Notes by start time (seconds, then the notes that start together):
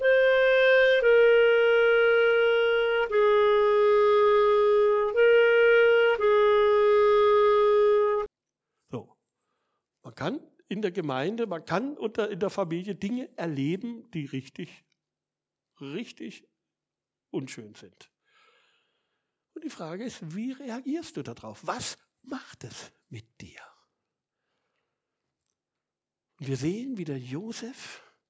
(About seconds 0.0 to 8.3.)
0.00 C5
1.01 A#4
3.09 G#4
5.13 A#4
6.18 G#4